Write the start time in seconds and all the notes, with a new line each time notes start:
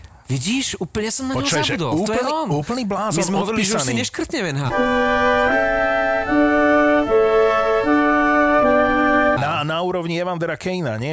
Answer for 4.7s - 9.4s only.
4.70 B3 B4 D5 G5
5.46 C#4 A4 E5
6.25 D4 D5 F#5
7.05 A3 C#5 E5
7.83 D4 D5 F#5
8.61 B3 D4 G5